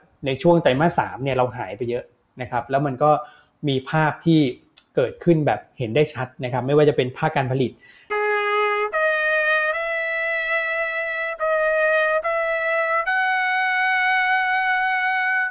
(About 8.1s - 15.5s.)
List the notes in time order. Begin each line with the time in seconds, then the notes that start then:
8.10 G#4
8.92 D#5
9.73 E5
11.39 D#5
12.23 E5
13.05 F#5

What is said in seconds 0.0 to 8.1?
ในช่วงไตรมาสสามเนี่ยเราหายไปเยอะนะครับแล้วมันก็มีภาพที่เกิดขึ้นแบบเห็นได้ชัดนะครับไม่ว่าจะเป็นภาคการผลิต